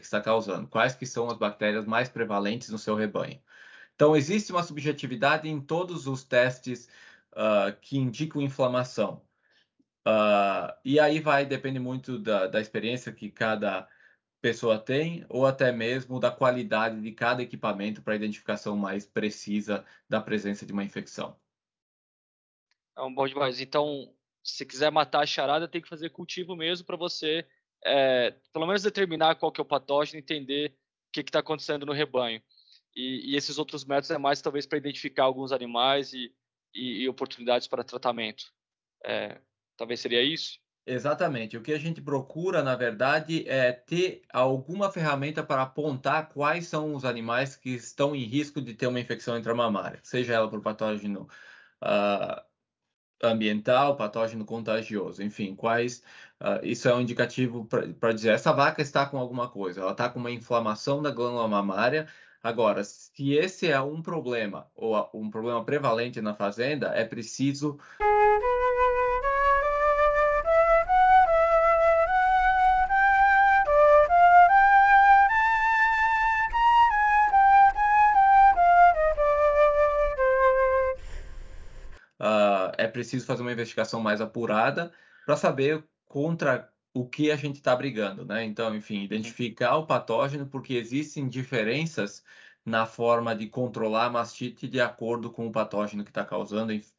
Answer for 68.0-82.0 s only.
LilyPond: \new Staff \with { instrumentName = "flute" } { \time 4/4 \tempo 4 = 148 gis'4 b'2 cis''4 | d''2 e''4 fis''4 | e''2 fis''2 | g''2 d''4 f''4 |
g''2 a''2~ | a''4 ais''4 gis''4 g''4 | gis''4 g''4 f''4 dis''8 d''8~ | d''2 c''2 | }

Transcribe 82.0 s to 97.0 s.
uh, é preciso fazer uma investigação mais apurada para saber contra o que a gente está brigando, né? Então, enfim, identificar o patógeno, porque existem diferenças na forma de controlar a mastite de acordo com o patógeno que está causando